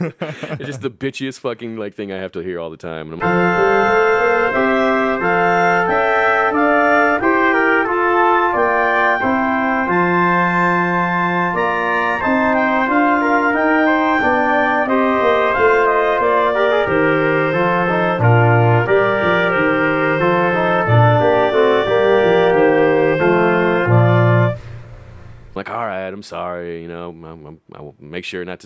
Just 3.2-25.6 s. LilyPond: <<
  \new Staff \with { instrumentName = "clarinet" } { \time 4/4 \tempo 4 = 90 f''2 e''4 f''4 | g''4 f''4 g''4 a''4 | g''2 a''2~ | a''8 ais''4 a''8 g''8 f''4 g''8~ |
g''4. dis''4 f''8 dis''8 d''8~ | d''8 c''2 ais'4 d''8~ | d''8 c''2 d''4.~ | d''4 c''2 d''4 | }
  \new Staff \with { instrumentName = "trumpet" } { \time 4/4 c''1 | e''4 d''4 c''8 ais'8 a'4 | d''4 c''2.~ | c''8 d''4 c''4. ais'4 |
c''8 d''4 c''2~ c''8 | ais'4. a'4 f'4 ais'8~ | ais'4. a'4. g'8 fis'8 | g'2 f'2 | }
  \new Staff \with { instrumentName = "trombone" } { \time 4/4 a'2 g'4 a'4~ | a'2 g'4 f'4~ | f'4 e'4 f'2~ | f'4. dis'4 f'4 dis'8~ |
dis'8 d'4 g'4 f'4. | g'16 gis'16 g'4 f'8 dis'8 d'4 g'8~ | g'4. f'8 dis'8 d'4 c'8 | ais2 a4 f4 | }
  \new Staff \with { instrumentName = "tuba" } { \time 4/4 f8 g8 a8 ais8 c'4 f4 | cis'4 d'4 e'4 f'4 | ais4 c'4 f2~ | f8 ais4 c'4 d'4 dis'8~ |
dis'8 b4 c'8 ais8 a4 ais8~ | ais8 dis4 f4 ais,4 g8 | f8 dis4 f4 ais,8 ais8 a8 | g8 f8 dis4 f4 ais,4 | }
>>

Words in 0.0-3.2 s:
just the bitchiest fucking like thing I have to hear all the time, and I'm